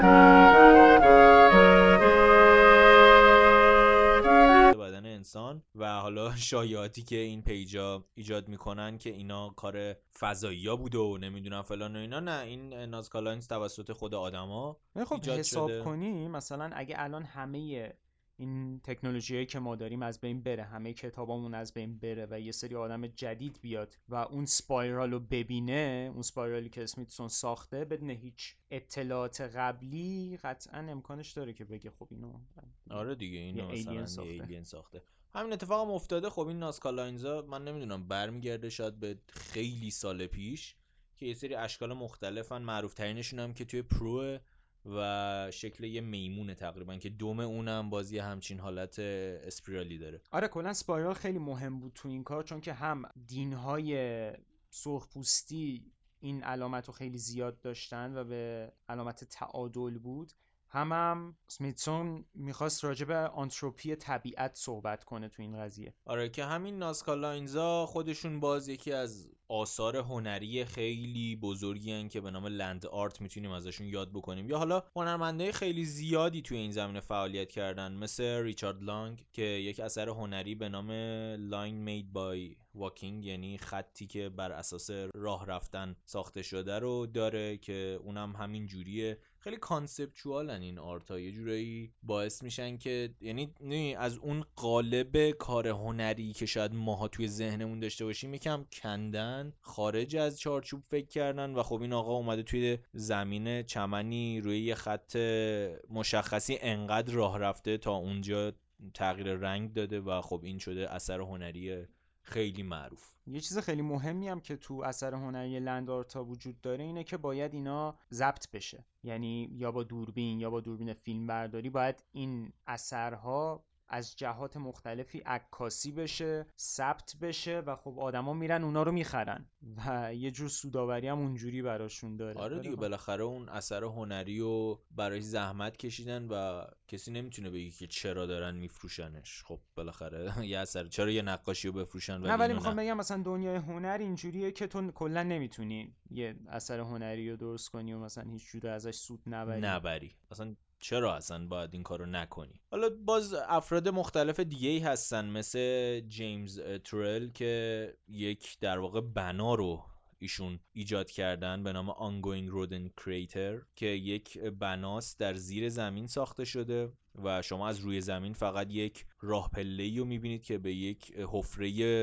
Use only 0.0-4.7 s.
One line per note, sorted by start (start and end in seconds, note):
0.00 0.50 F#3
0.00 0.51 C#4
0.00 0.73 A#4
0.00 0.99 F#5
0.50 0.99 D#3
0.50 1.01 D#4
0.73 0.98 C5
0.99 1.51 C#3
0.99 1.51 G#4
0.99 1.99 C#5
0.99 1.49 F5
1.49 2.00 F#3
1.49 1.99 A#4
1.49 4.21 D#5
1.99 4.23 G#3
1.99 4.47 G#4
1.99 4.22 C5
4.22 4.73 C#4
4.22 4.72 C#5
4.22 4.46 F5
4.46 4.73 F#4
4.46 4.71 F#5